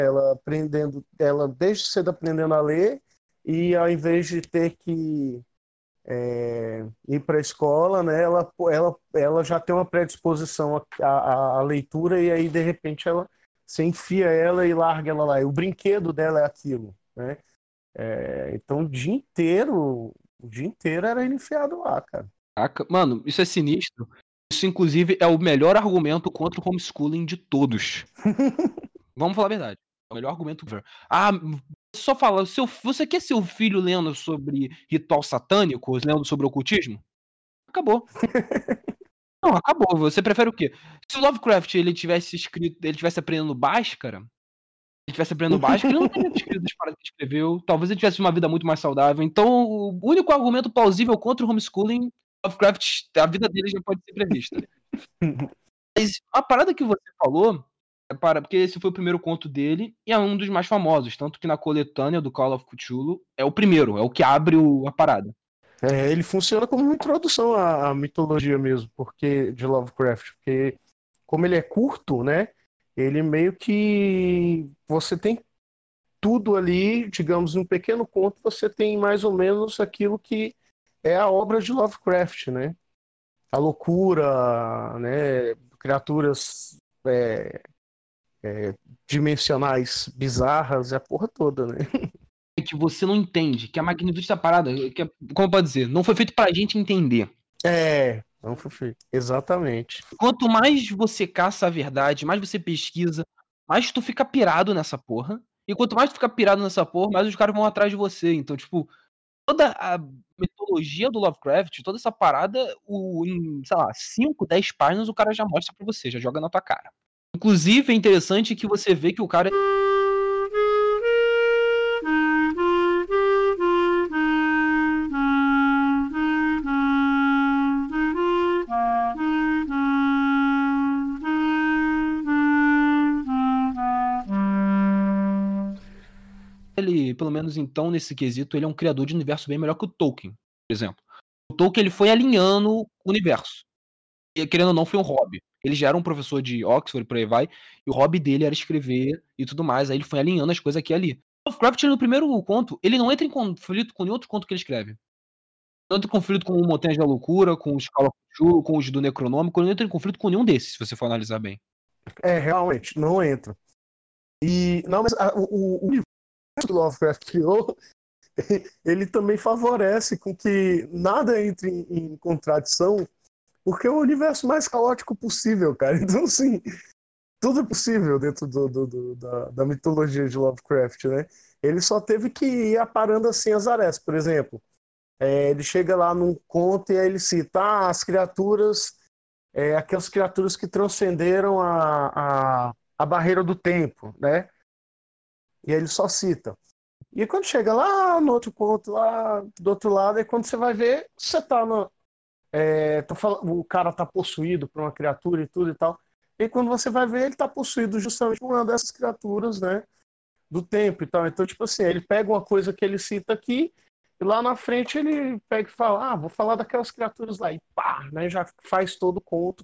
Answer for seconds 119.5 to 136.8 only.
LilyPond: \new Staff \with { instrumentName = "clarinet" } { \time 4/4 \tempo 4 = 118 g'2 gis'4 ais'4~ | ais'4 dis'4 f'4 g'4 | f'4 dis'2 cis'4~ | cis'4 dis'4 cis'2~ |
cis'8 dis'8 f'4 ais4 dis'4 | cis'2. dis'4~ | dis'4 d'2 c'4 | b4 g2. | }